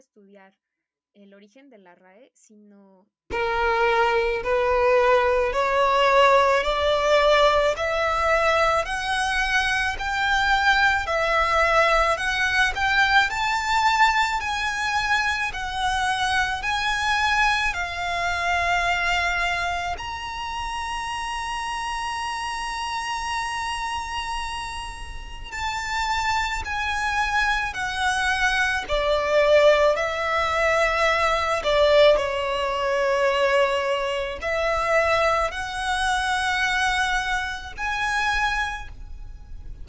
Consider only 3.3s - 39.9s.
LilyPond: \new Staff \with { instrumentName = "violin" } { \time 4/4 \tempo 4 = 54 ais'4 b'4 cis''4 d''4 | e''4 fis''4 g''4 e''4 | fis''8 g''8 a''4 gis''4 fis''4 | gis''4 f''2 ais''4~ |
ais''1 | a''4 gis''4 fis''4 d''4 | e''4. d''8 cis''2 | e''4 fis''2 gis''4 | }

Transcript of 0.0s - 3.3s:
a estudiar el origen de la RAE, sino